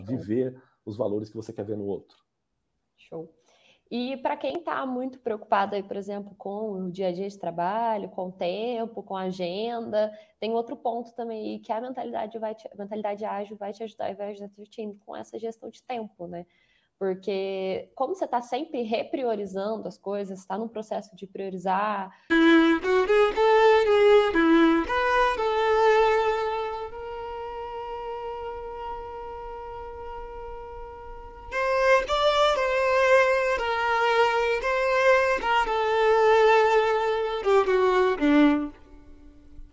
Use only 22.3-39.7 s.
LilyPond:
\new Staff \with { instrumentName = "violin" } { \time 4/4 \tempo 4 = 117 e'4 fis'8 gis'8 a'4 gis'4 | e'4 b'4 a'2~ | a'4 ais'2.~ | ais'1~ |
ais'2 c''4 d''4 | c''2 ais'2 | c''4. ais'8 a'2~ | a'4. g'8 fis'4 d'4 | }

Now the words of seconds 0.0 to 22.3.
viver os valores que você quer ver no outro. Show. E para quem está muito preocupado aí, por exemplo, com o dia a dia de trabalho, com o tempo, com a agenda, tem outro ponto também que a mentalidade vai te, a mentalidade ágil vai te ajudar e vai ajudar o time com essa gestão de tempo, né? Porque como você está sempre repriorizando as coisas, está num processo de priorizar,